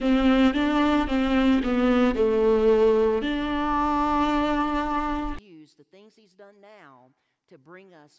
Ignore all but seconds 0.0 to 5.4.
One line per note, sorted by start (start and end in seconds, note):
0.00 0.54 C4
0.54 1.07 D4
1.07 1.61 C4
1.63 2.15 B3
2.15 3.21 A3
3.21 5.36 D4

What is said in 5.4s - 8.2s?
use the things He's done now to bring us